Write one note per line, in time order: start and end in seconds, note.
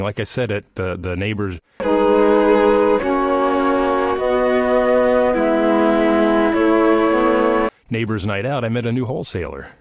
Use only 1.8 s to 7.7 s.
1.80 2.98 G#3
1.80 2.99 D#4
1.80 3.00 G#4
1.80 2.98 B4
2.98 4.17 A#3
2.98 4.17 C#4
2.98 5.33 F#4
2.98 4.16 C#5
4.17 5.34 B3
4.17 6.52 B3
4.17 5.35 D#5
5.33 6.52 G#3
5.33 7.68 E4
5.33 6.53 E5
6.52 7.09 A3
6.52 7.69 A3
6.52 7.69 C#5
7.09 7.68 B3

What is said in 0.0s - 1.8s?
Like I said at the, the neighbors